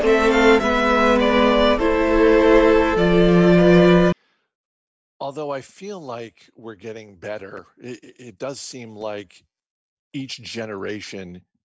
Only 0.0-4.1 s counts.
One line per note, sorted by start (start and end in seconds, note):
0.00 0.59 A3
0.00 0.61 C4
0.00 0.62 A4
0.06 0.30 E5
0.30 0.59 F5
0.59 1.78 G#3
0.59 1.79 B3
0.59 1.77 B4
0.59 1.18 E5
1.19 1.78 D5
1.77 2.95 A3
1.77 2.97 E4
1.77 3.53 A4
1.77 2.96 C5
2.95 4.12 F3
2.95 4.12 F4
2.95 4.12 D5
3.57 4.12 B4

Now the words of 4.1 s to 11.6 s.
although I feel like we're getting better, it, it, does seem like each generation